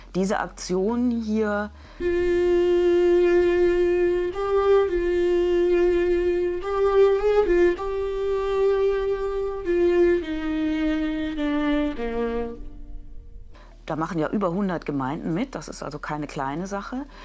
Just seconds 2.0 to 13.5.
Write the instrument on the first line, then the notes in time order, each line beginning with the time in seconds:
viola
2.00 F4
4.33 G4
4.88 F4
6.61 G4
7.18 G#4
7.46 F4
7.77 G4
9.65 F4
10.22 D#4
11.36 D4
11.97 A#3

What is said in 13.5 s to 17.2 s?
da machen ja über 100 Gemeinden mit, das ist also keine kleine Sache.